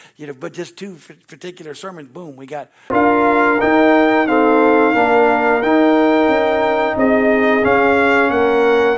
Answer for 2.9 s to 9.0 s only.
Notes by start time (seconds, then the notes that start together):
2.90 D4 F4 A#4 F5
3.59 D#4 G5
4.27 C4 A4 F5
4.93 A#3 D4 A#4
5.62 D#4 G5
6.27 C#4
6.96 C4 G#4 D#5
7.62 C#4 F5
8.30 A#3 A#4 F#5